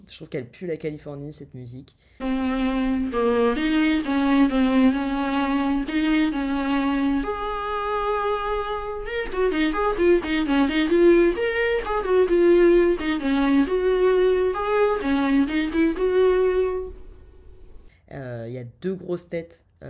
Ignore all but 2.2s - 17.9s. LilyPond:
\new Staff \with { instrumentName = "viola" } { \time 4/4 \tempo 4 = 131 c'2 ais4 dis'4 | cis'4 c'4 cis'2 | dis'4 cis'2 gis'4~ | gis'2. ais'8 fis'8 |
dis'8 gis'8 f'8 dis'8 cis'8 dis'8 f'4 | ais'4 gis'8 fis'8 f'4. dis'8 | cis'4 fis'2 gis'4 | cis'4 dis'8 e'8 fis'2 | }